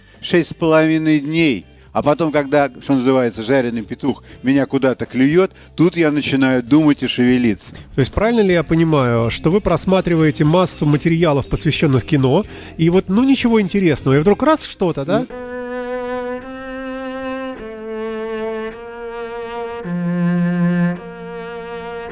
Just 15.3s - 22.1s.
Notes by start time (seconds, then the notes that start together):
15.30 B3
16.42 C4
17.58 A3
18.72 A#3
19.83 F3
20.96 A#3